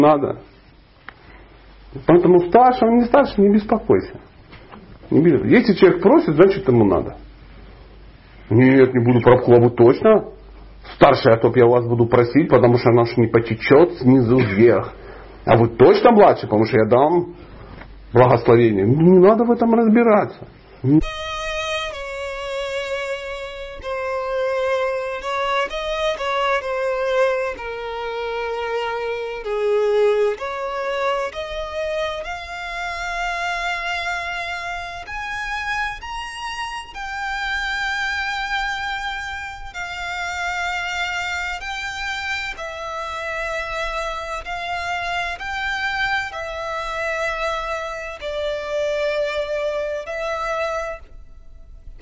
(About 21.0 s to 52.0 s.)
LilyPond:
\new Staff \with { instrumentName = "violin" } { \time 4/4 \tempo 4 = 64 dis''4 cis''2 c''4~ | c''8 cis''8 dis''8 cis''8 c''4 ais'4~ | ais'4 gis'4 cis''4 dis''4 | f''2. gis''4 |
ais''4 g''2. | f''2 g''4 e''4~ | e''4 f''4 g''4 e''4~ | e''4 d''2 e''4 | }